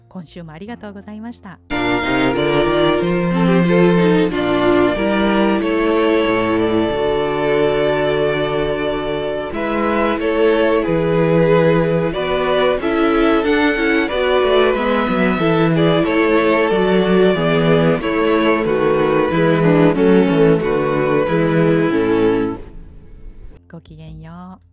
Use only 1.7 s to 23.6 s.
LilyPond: <<
  \new Staff \with { instrumentName = "violin" } { \time 4/4 \tempo 4 = 92 f''4 d''4 c''2 | d''2 cis''4. d''8~ | d''1 | e''4 cis''4 b'2 |
d''4 e''4 fis''4 d''4 | e''4. d''8 cis''4 d''4~ | d''4 cis''4 b'2 | a'4 b'2 a'4 | }
  \new Staff \with { instrumentName = "violin" } { \time 4/4 ais'2~ ais'8 a'16 g'16 a'4 | f'4 ais'4 a'2~ | a'1 | b'4 a'4 gis'2 |
b'4 a'2 b'4~ | b'4 a'8 gis'8 a'2 | gis'4 e'4 fis'4 e'8 d'8 | cis'4 fis'4 e'2 | }
  \new Staff \with { instrumentName = "viola" } { \time 4/4 d'8 dis'8 f'4. c'8 f'8 dis'8 | d'4 e'2. | fis'1 | e'1 |
fis'4 e'4 d'8 e'8 fis'4 | b4 e'2 fis'4 | b4 a2 gis4 | a2 gis4 cis'4 | }
  \new Staff \with { instrumentName = "cello" } { \time 4/4 ais,8 c8 d8 dis8 f2 | ais,4 g4 a4 a,4 | d1 | gis4 a4 e2 |
b4 cis'4 d'8 cis'8 b8 a8 | gis8 fis8 e4 a4 fis4 | e4 a4 dis4 e4 | fis8 e8 d4 e4 a,4 | }
>>